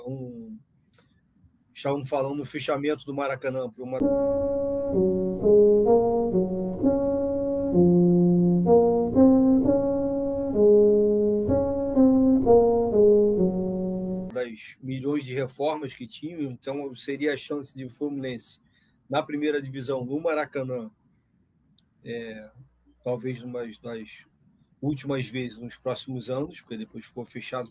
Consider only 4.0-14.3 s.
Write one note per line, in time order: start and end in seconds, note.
4.00 4.92 C#4
4.92 5.39 F#3
5.41 5.85 G#3
5.85 6.31 A#3
6.31 6.78 F#3
6.83 7.72 C#4
7.72 8.65 F3
8.65 9.12 A#3
9.15 9.62 C4
9.64 10.53 C#4
10.53 11.47 G#3
11.47 11.94 C#4
11.94 12.41 C4
12.45 12.91 A#3
12.91 13.37 G#3
13.37 14.30 F#3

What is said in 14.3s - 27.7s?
das milhões de reformas que tinham, então seria a chance de Fluminense na primeira divisão no Maracanã, é, talvez uma das últimas vezes nos próximos anos, porque depois ficou fechado